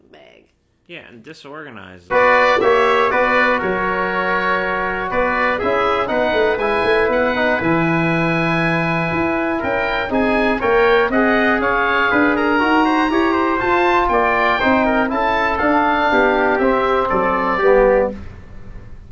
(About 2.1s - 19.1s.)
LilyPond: <<
  \new Staff \with { instrumentName = "oboe" } { \time 4/4 \tempo 4 = 120 d''4 e''4 d''4 cis''4~ | cis''2 d''4 e''4 | fis''4 gis''4 fis''4 gis''4~ | gis''2. g''4 |
gis''4 g''4 fis''4 f''4~ | f''8 ais''2~ ais''8 a''4 | g''2 a''4 f''4~ | f''4 e''4 d''2 | }
  \new Staff \with { instrumentName = "trumpet" } { \time 4/4 b'4 cis''4 b'4 ais'4~ | ais'2 b'4 gis'4 | b'1~ | b'2. ais'4 |
gis'4 cis''4 dis''4 cis''4 | b'8 ais'4 c''8 cis''8 c''4. | d''4 c''8 ais'8 a'2 | g'2 a'4 g'4 | }
  \new Staff \with { instrumentName = "trombone" } { \time 4/4 fis'4 g'4 fis'2~ | fis'2. e'4 | dis'4 e'4. dis'8 e'4~ | e'1 |
dis'4 ais'4 gis'2~ | gis'4 fis'4 g'4 f'4~ | f'4 dis'4 e'4 d'4~ | d'4 c'2 b4 | }
  \new Staff \with { instrumentName = "tuba" } { \time 4/4 b4 ais4 b4 fis4~ | fis2 b4 cis'4 | b8 a8 gis8 a8 b4 e4~ | e2 e'4 cis'4 |
c'4 ais4 c'4 cis'4 | d'4 dis'4 e'4 f'4 | ais4 c'4 cis'4 d'4 | b4 c'4 fis4 g4 | }
>>